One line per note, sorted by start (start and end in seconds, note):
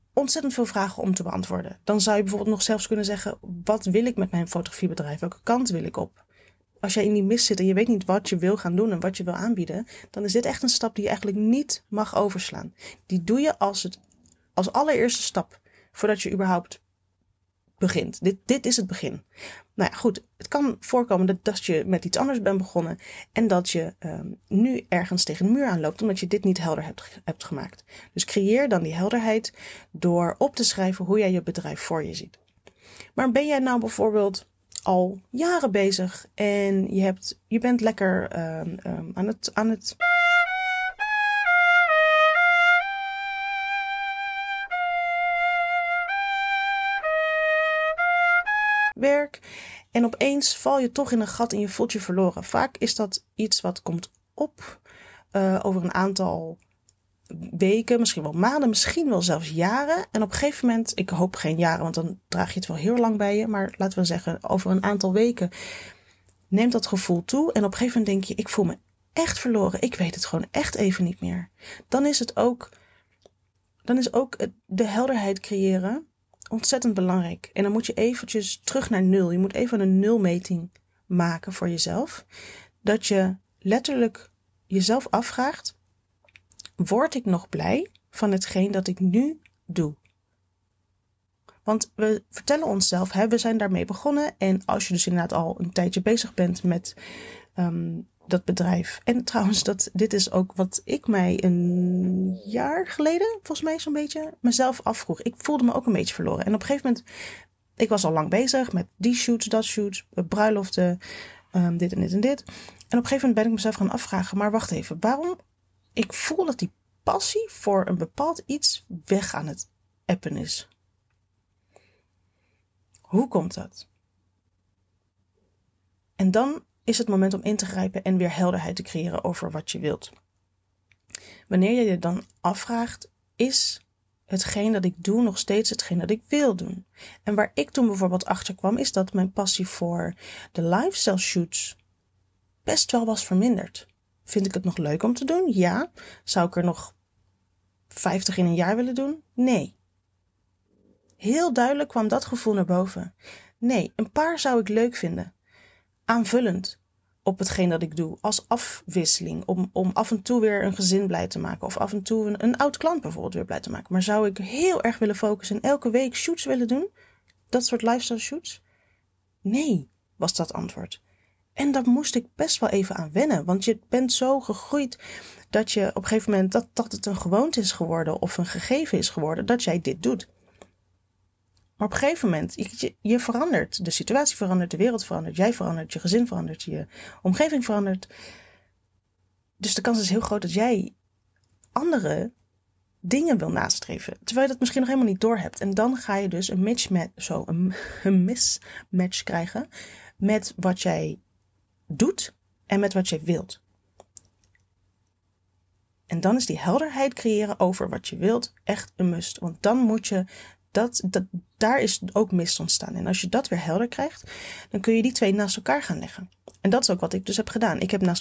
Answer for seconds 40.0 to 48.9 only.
40.00 40.46 F5
40.46 40.92 F#5
40.98 41.45 G#5
41.45 41.87 F5
41.87 42.34 D#5
42.34 42.80 F5
42.80 44.67 G5
44.70 46.07 F5
46.07 47.01 G5
47.02 47.96 D#5
47.97 48.44 F5
48.45 48.92 G#5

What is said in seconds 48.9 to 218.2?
werk. En opeens val je toch in een gat en je voelt je verloren. Vaak is dat iets wat komt op uh, over een aantal weken, misschien wel maanden, misschien wel zelfs jaren. En op een gegeven moment, ik hoop geen jaren, want dan draag je het wel heel lang bij je. Maar laten we zeggen, over een aantal weken neemt dat gevoel toe. En op een gegeven moment denk je, ik voel me echt verloren. Ik weet het gewoon echt even niet meer. Dan is het ook dan is ook de helderheid creëren ontzettend belangrijk. En dan moet je eventjes terug naar nul. Je moet even een nulmeting maken voor jezelf. Dat je letterlijk jezelf afvraagt: word ik nog blij van hetgeen dat ik nu doe? Want we vertellen onszelf, hè, we zijn daarmee begonnen. En als je dus inderdaad al een tijdje bezig bent met um, dat bedrijf. En trouwens, dat, dit is ook wat ik mij een jaar geleden, volgens mij zo'n beetje, mezelf afvroeg. Ik voelde me ook een beetje verloren. En op een gegeven moment, ik was al lang bezig met die shoots, dat shoots, bruiloften, um, dit en dit en dit. En op een gegeven moment ben ik mezelf gaan afvragen, maar wacht even, waarom? Ik voel dat die passie voor een bepaald iets weg aan het appen is. Hoe komt dat? En dan is het moment om in te grijpen en weer helderheid te creëren over wat je wilt. Wanneer je je dan afvraagt, is hetgeen dat ik doe nog steeds hetgeen dat ik wil doen? En waar ik toen bijvoorbeeld achter kwam, is dat mijn passie voor de lifestyle shoots best wel was verminderd. Vind ik het nog leuk om te doen? Ja. Zou ik er nog 50 in een jaar willen doen? Nee. Heel duidelijk kwam dat gevoel naar boven. Nee, een paar zou ik leuk vinden. Aanvullend op hetgeen dat ik doe. Als afwisseling. Om, om af en toe weer een gezin blij te maken. Of af en toe een, een oud klant bijvoorbeeld weer blij te maken. Maar zou ik heel erg willen focussen en elke week shoots willen doen? Dat soort lifestyle shoots? Nee, was dat antwoord. En daar moest ik best wel even aan wennen. Want je bent zo gegroeid dat je op een gegeven moment dat, dat het een gewoonte is geworden of een gegeven is geworden dat jij dit doet. Maar op een gegeven moment, je, verandert. De situatie verandert, de wereld verandert, jij verandert, je gezin verandert, je omgeving verandert. Dus de kans is heel groot dat jij andere dingen wil nastreven. Terwijl je dat misschien nog helemaal niet door hebt. En dan ga je dus een mismatch, zo, een, een mismatch krijgen met wat jij doet en met wat jij wilt. En dan is die helderheid creëren over wat je wilt echt een must. Want dan moet je dat, dat, daar is ook mist ontstaan. En als je dat weer helder krijgt, dan kun je die twee naast elkaar gaan leggen. En dat is ook wat ik dus heb gedaan. Ik heb naast